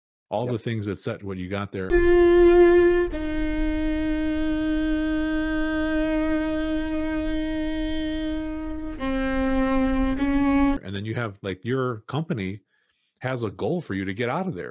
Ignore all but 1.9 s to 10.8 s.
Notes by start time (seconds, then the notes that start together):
1.90 F4
3.12 D#4
8.98 C4
10.18 C#4